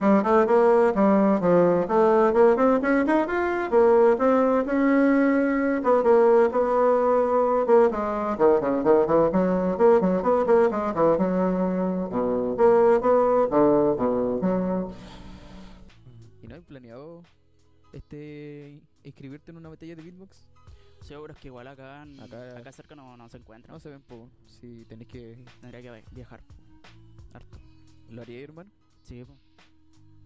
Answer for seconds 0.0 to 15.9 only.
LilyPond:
\new Staff \with { instrumentName = "bassoon" } { \time 4/4 \tempo 4 = 129 g8 a8 ais4 g4 f4 | a4 ais8 c'8 cis'8 dis'8 f'4 | ais4 c'4 cis'2~ | cis'8 b8 ais4 b2~ |
b8 ais8 gis4 dis8 cis8 dis8 e8 | fis4 ais8 fis8 b8 ais8 gis8 e8 | fis2 b,4 ais4 | b4 d4 b,4 fis4 | }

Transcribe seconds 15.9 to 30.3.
¿Y no hay planeado este inscribirte en una batalla de beatbox? Sí, pero es que igual acá, Acá- acá, cerca no, no se encuentra. No se ven poco. Si tenéis que. Tendría que viajar. Harto. ¿Lo haría, hermano? Sí, pues.